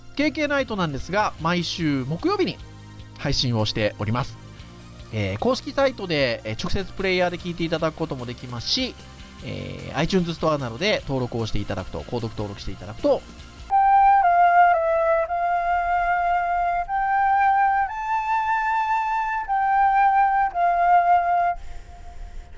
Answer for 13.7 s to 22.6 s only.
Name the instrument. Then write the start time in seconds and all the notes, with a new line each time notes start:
flute
13.70 G5
14.22 F5
14.73 E5
15.28 F5
16.87 G5
17.87 A5
19.46 G5
20.52 F5